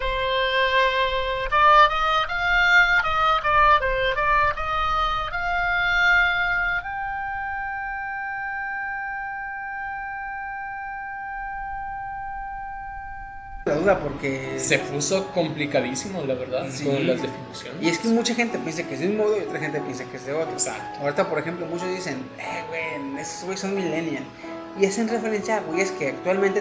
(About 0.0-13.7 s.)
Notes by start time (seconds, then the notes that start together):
0.00 C5
1.51 D5
1.89 D#5
2.28 F5
3.03 D#5
3.43 D5
3.80 C5
4.15 D5
4.56 D#5
5.31 F5
6.82 G5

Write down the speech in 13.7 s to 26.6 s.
la duda porque Se puso complicadísimo, la verdad, Sí. con las definiciones. y es que mucha gente piensa que es de un modo y otra gente piensa que es de otro. Exacto. Ahorita, por ejemplo, muchos dicen, eh, güey, esos güeyes son millennial. Y hacen referencia a güeyes que actualmente